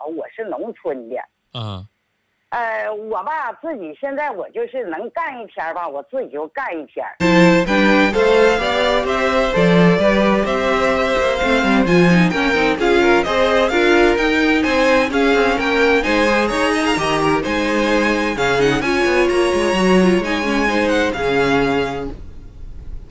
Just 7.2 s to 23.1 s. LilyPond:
<<
  \new Staff \with { instrumentName = "violin" } { \time 4/4 \tempo 4 = 129 a''4 g''4 f''2 | e''4 d''2 e''4~ | e''4 f''4 gis''4 g''4 | f''4 dis''4 f''4 g''4 |
gis''4 f''4 g''4 gis''4 | ais''2 gis''2 | f''8 fis''8 gis''4 ais''2 | gis''4. fis''8 f''2 | }
  \new Staff \with { instrumentName = "violin" } { \time 4/4 c''4 b'4 c''4 d''4 | c''2 b'4 c''4~ | c''2. ais'4 | gis'8 ais'8 c''4 ais'2 |
c''4 gis'4 ais'4 c''4 | cis''8 dis''16 f''16 dis''8 ais'8 c''2 | gis'4 cis''2.~ | cis''4 c''4 gis'2 | }
  \new Staff \with { instrumentName = "viola" } { \time 4/4 e'4 d'4 a'4 g'4~ | g'4 a'4 g'2~ | g'4 c'4 f'8 dis'8 cis'8 dis'8 | f'4 gis'4 f'4 dis'4~ |
dis'4 cis'2 dis'8 gis'8~ | gis'4 g'4 dis'2 | cis'8 dis'8 f'2 fis'8 f'8 | dis'8 cis'8 dis'4 cis'2 | }
  \new Staff \with { instrumentName = "cello" } { \time 4/4 f4 g4 a4 b4 | c'4 f4 g4 c'4~ | c'8 ais8 a8 g8 f4 ais8 c'8 | cis'4 c'4 d'4 dis'4 |
c'4 cis'8 c'8 ais4 gis4 | dis'4 dis4 gis2 | cis4 cis'8 b8 ais8 gis8 fis4 | gis2 cis2 | }
>>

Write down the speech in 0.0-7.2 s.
我是农村的，嗯呃，我吧自己现在我就是能干一天吧，我自己就干一天。